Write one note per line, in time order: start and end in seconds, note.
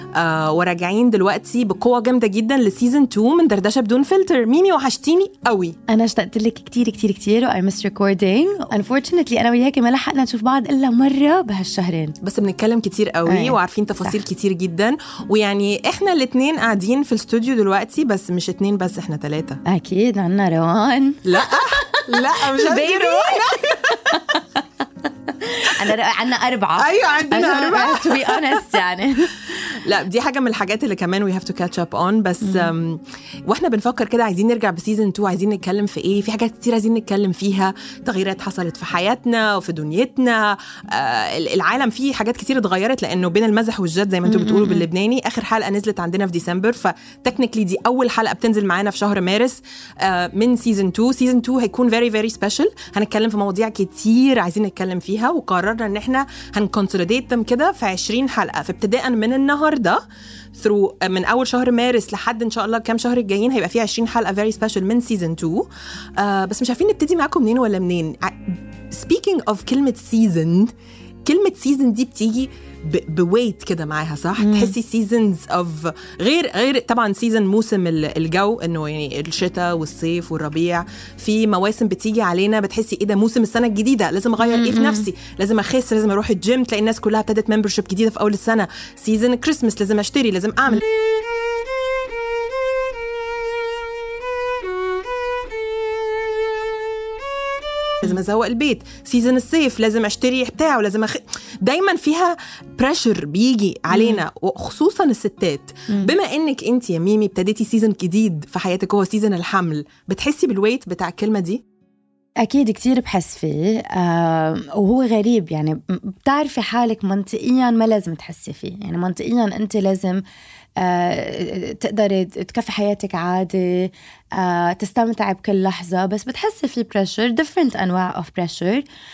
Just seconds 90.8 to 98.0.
90.80 91.22 A4
91.22 91.64 A#4
91.65 92.07 C5
92.09 92.49 A#4
92.49 92.92 C5
92.92 94.20 A#4
94.20 94.62 B4
94.63 95.03 F#4
95.03 95.46 B4
95.50 97.18 A4
97.18 97.61 C#5
97.61 98.02 D5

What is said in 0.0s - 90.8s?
آه وراجعين دلوقتي بقوة جامدة جدا ل season 2 من دردشة بدون فلتر. ميمي وحشتيني قوي. أنا اشتقت لك كتير كتير كتير و I miss recording unfortunately أنا وياكي ما لحقنا نشوف بعض إلا مرة بهالشهرين. بس بنتكلم كتير قوي. وعارفين تفاصيل صح. كتير جدا. ويعني إحنا الاثنين قاعدين في الاستوديو دلوقتي بس مش اتنين بس إحنا ثلاثة أكيد عنا روان. لا لا مش روان عندنا عندنا أربعة. أيوة عندنا أربعة to be honest يعني. لا دي حاجة من الحاجات اللي كمان we have to catch up on بس وإحنا بنفكر كده عايزين نرجع ب season 2 عايزين نتكلم في إيه؟ في حاجات كتير عايزين نتكلم فيها تغييرات حصلت في حياتنا وفي دنيتنا آه العالم فيه حاجات كتير اتغيرت لأنه بين المزح والجد زي ما أنتم بتقولوا باللبناني آخر حلقة نزلت عندنا في ديسمبر ف technically دي أول حلقة بتنزل معانا في شهر مارس آه من season 2 season 2 هيكون very very special هنتكلم في مواضيع كتير عايزين نتكلم فيها وقررنا إن إحنا هن consolidate كده في 20 حلقة فابتداء من النهارده through من أول شهر مارس لحد إن شاء الله كام شهر الجايين هيبقى في 20 حلقة very special من season 2 آه بس مش عارفين نبتدي معاكم منين ولا منين. speaking of كلمة season كلمة season دي بتيجي ب weight كده معاها صح مم. تحسي seasons of غير غير طبعا season موسم الجو إنه يعني الشتاء والصيف والربيع في مواسم بتيجي علينا بتحسي إيه ده موسم السنة الجديدة لازم أغير إيه في نفسي لازم أخس لازم أروح الجيم تلاقي الناس كلها ابتدت membership جديدة في أول السنة season ال Christmas لازم أشتري لازم أعمل مم.